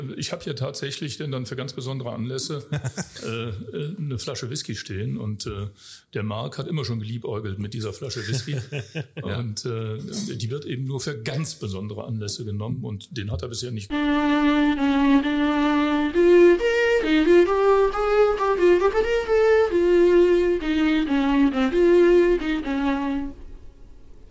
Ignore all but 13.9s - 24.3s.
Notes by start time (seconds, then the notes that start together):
13.90 D4
14.76 C#4
15.22 D4
16.14 F4
16.59 A#4
17.03 D#4
17.25 F4
17.45 G4
17.92 G#4
18.38 G4
18.58 F4
18.80 G4
18.93 A4
19.04 A#4
19.26 A4
19.70 F4
20.61 D#4
21.06 C#4
21.52 C4
21.71 F4
22.40 D#4
22.63 C#4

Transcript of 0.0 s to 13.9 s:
Ich habe hier tatsächlich denn dann für ganz besondere Anlässe äh, äh, eine Flasche Whisky stehen und äh, der Marc hat immer schon geliebäugelt mit dieser Flasche Whisky und äh, die wird eben nur für ganz besondere Anlässe genommen und den hat er bisher nicht